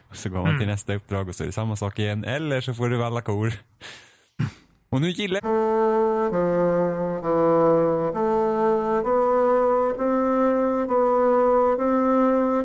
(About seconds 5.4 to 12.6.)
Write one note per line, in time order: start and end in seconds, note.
5.43 6.30 A3
6.30 7.21 F3
7.21 8.12 E3
8.13 9.03 A3
9.03 9.94 B3
9.97 10.88 C4
10.88 11.77 B3
11.77 12.64 C4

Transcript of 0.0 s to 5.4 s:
Och så går man Mm. till nästa uppdrag och så är det samma sak igen. Eller så får du alla kor. Och nu gillar